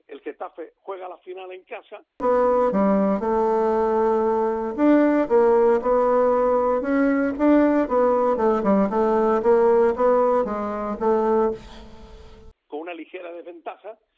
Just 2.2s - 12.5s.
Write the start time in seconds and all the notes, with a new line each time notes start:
2.20 B3
2.71 G3
3.19 A3
4.76 D4
5.28 A#3
5.81 B3
6.81 C#4
7.38 D4
7.88 B3
8.36 A3
8.63 G3
8.90 A3
9.42 A#3
9.95 B3
10.44 G#3
10.99 A3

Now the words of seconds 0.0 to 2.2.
El Getafe juega la final en casa